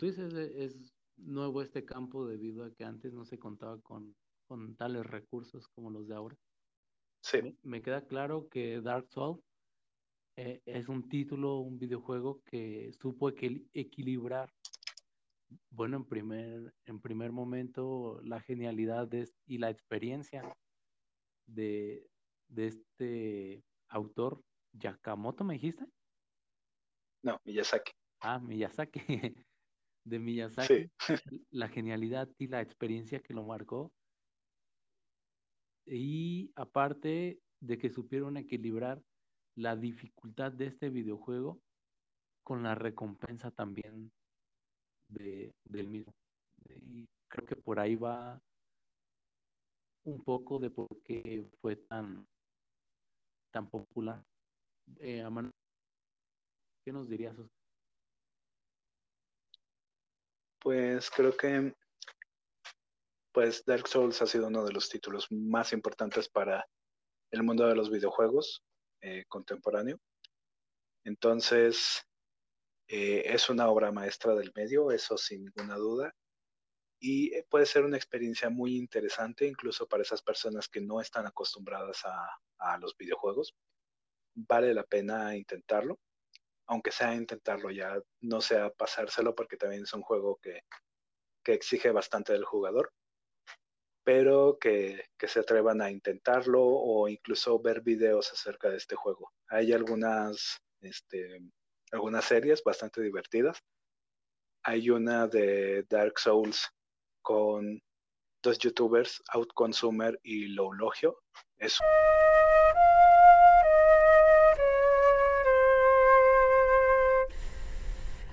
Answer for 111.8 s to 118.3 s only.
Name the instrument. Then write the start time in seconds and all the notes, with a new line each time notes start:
flute
111.80 D#5
112.73 F5
113.62 D#5
114.57 C#5
115.44 C5